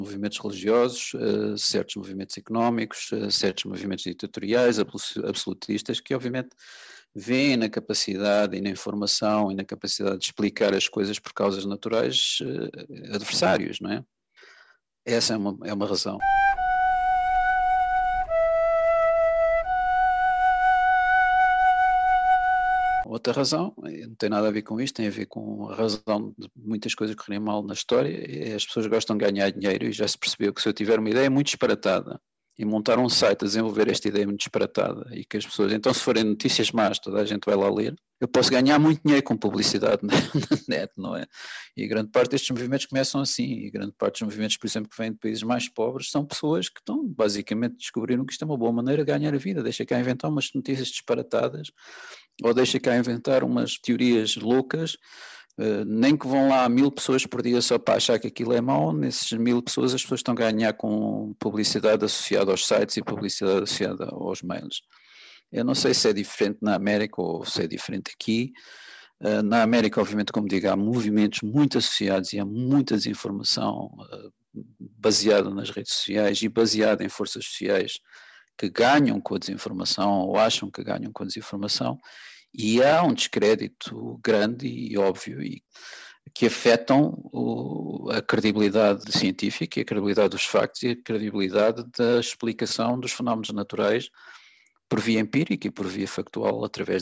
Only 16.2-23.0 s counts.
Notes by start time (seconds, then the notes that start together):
16.20 G5
16.55 F#5
18.27 E5
19.62 F#5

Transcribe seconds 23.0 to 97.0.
Outra razão, não tem nada a ver com isto, tem a ver com a razão de muitas coisas correrem mal na história, as pessoas gostam de ganhar dinheiro e já se percebeu que se eu tiver uma ideia muito disparatada e montar um site a desenvolver esta ideia muito disparatada e que as pessoas, então se forem notícias más, toda a gente vai lá ler, eu posso ganhar muito dinheiro com publicidade na, net, não é? E grande parte destes movimentos começam assim, e grande parte dos movimentos, por exemplo, que vêm de países mais pobres, são pessoas que estão, basicamente, descobriram que isto é uma boa maneira de ganhar a vida, deixa cá inventar umas notícias disparatadas, ou deixa cá inventar umas teorias loucas, Uh, nem que vão lá mil pessoas por dia só para achar que aquilo é mau, nesses mil pessoas as pessoas estão a ganhar com publicidade associada aos sites e publicidade associada aos mails. Eu não sei se é diferente na América ou se é diferente aqui. Uh, na América, obviamente, como digo, há movimentos muito associados e há muita desinformação uh, baseada nas redes sociais e baseada em forças sociais que ganham com a desinformação ou acham que ganham com a desinformação e há um descrédito grande e óbvio e que afetam o, a credibilidade científica, a credibilidade dos factos e a credibilidade da explicação dos fenómenos naturais por via empírica e por via factual através